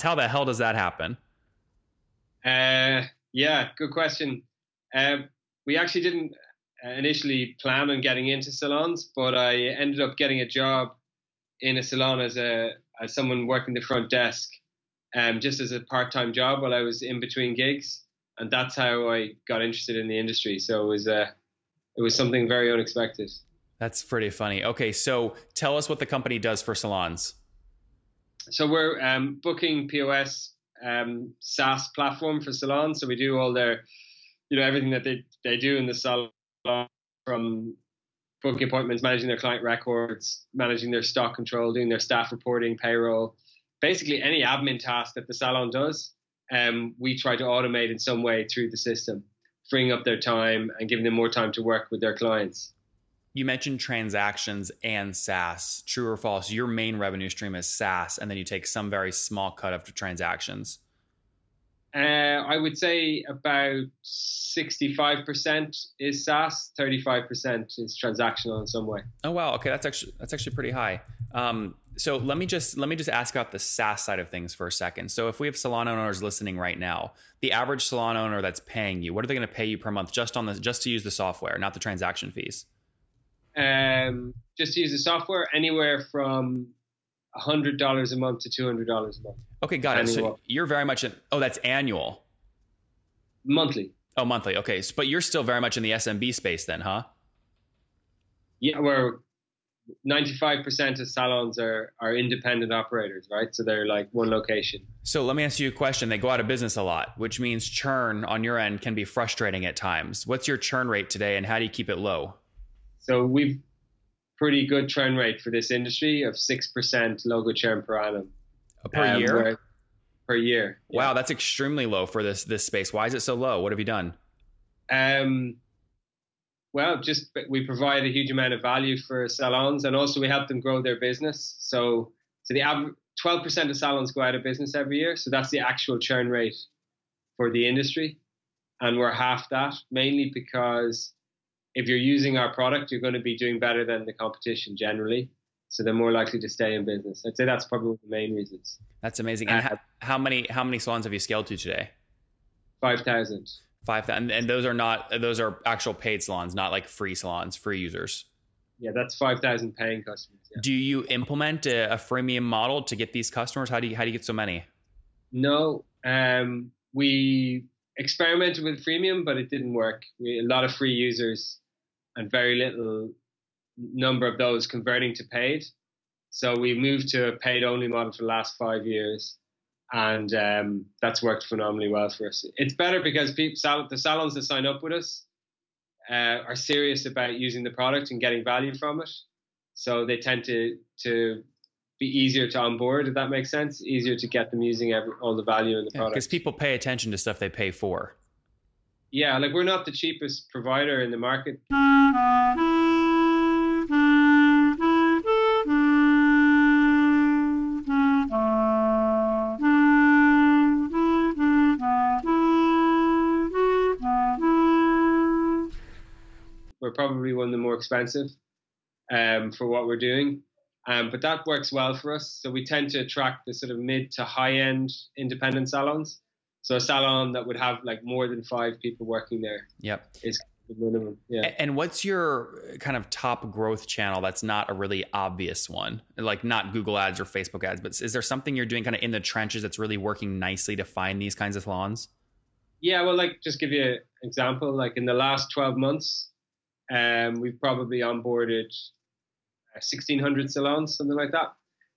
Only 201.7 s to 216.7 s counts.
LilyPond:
\new Staff \with { instrumentName = "clarinet" } { \time 4/4 \tempo 4 = 137 cis'4 b4 e'2~ | e'4 d'2 e'4 | a'4 d'2.~ | d'2 cis'4 a4~ |
a2 d'2~ | d'4 e'4 d'4 b4 | e'2. fis'4 | b4 e'2. | }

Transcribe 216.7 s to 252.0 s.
We're probably one of the more expensive um, for what we're doing. Um, but that works well for us. So we tend to attract the sort of mid to high end independent salons. So a salon that would have like more than five people working there. Yep. Is the minimum. Yeah. And what's your kind of top growth channel that's not a really obvious one, like not Google ads or Facebook ads, but is there something you're doing kind of in the trenches that's really working nicely to find these kinds of salons? Yeah, well, like just give you an example. Like in the last 12 months, um, we've probably onboarded 1,600 uh, salons, something like that.